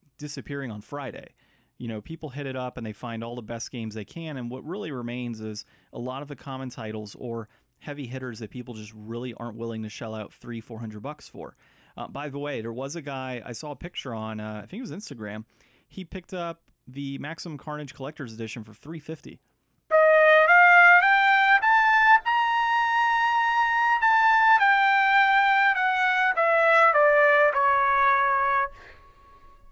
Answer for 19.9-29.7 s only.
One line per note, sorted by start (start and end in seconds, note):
19.90 20.47 D#5
20.47 21.01 F5
21.01 21.60 G5
21.61 22.20 A5
22.24 24.00 A#5
24.00 24.59 A5
24.59 25.75 G5
25.75 26.34 F#5
26.35 26.93 E5
26.93 27.52 D5
27.53 28.70 C#5